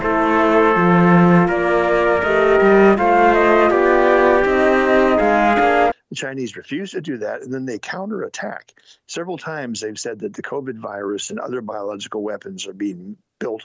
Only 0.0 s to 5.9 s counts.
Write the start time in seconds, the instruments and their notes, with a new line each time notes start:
0.00 cello A3, horn E4, trumpet A4, flute C5
0.73 cello F3, horn F4
1.47 cello A#3, trumpet A#4, flute D5
2.22 cello A3, horn G4, flute D#5
2.60 cello G3
2.96 cello A3, horn F4, trumpet C5, flute F5
3.33 flute D#5
3.70 cello B3, trumpet G4, flute D5
4.41 cello C4, horn D#4, flute D#5
5.16 cello G#3, trumpet G#4, flute F5
5.55 cello A#3, horn D4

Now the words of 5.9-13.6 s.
The Chinese refuse to do that, and then they counterattack. Several times they've said that the COVID virus and other biological weapons are being built